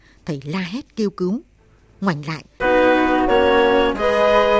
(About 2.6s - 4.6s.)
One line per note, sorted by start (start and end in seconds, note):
2.60 3.27 B3
2.60 3.29 D#4
2.60 3.93 F#4
2.60 3.24 B4
3.27 3.93 A#3
3.27 3.96 C#4
3.27 3.94 C#5
3.93 4.59 G#3
3.93 4.59 G#4
3.93 4.59 D#5
3.99 4.59 B4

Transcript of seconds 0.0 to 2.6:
thầy la hét kêu cứu. Ngoảnh lại